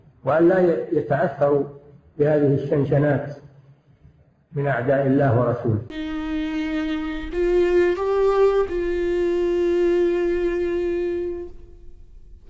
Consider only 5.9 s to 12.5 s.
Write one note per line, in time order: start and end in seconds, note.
5.90 7.30 D#4
7.32 7.96 F4
7.96 8.66 G4
8.69 11.48 F4